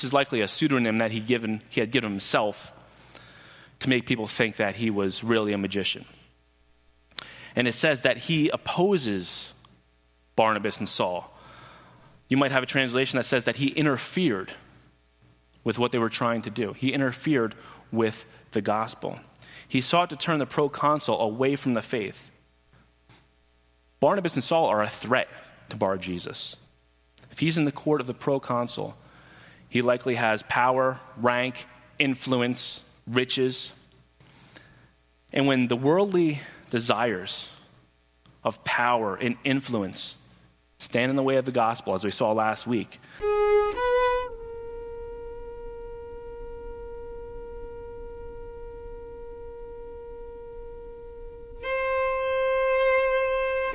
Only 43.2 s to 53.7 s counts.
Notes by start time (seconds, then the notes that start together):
43.20 G#4
43.76 B4
44.27 A#4
51.63 C5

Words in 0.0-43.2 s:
is likely a pseudonym that he, given, he had given himself to make people think that he was really a magician. And it says that he opposes Barnabas and Saul. You might have a translation that says that he interfered with what they were trying to do, he interfered with the gospel. He sought to turn the proconsul away from the faith. Barnabas and Saul are a threat to Bar Jesus. If he's in the court of the proconsul, he likely has power, rank, influence, riches. And when the worldly desires of power and influence stand in the way of the gospel, as we saw last week,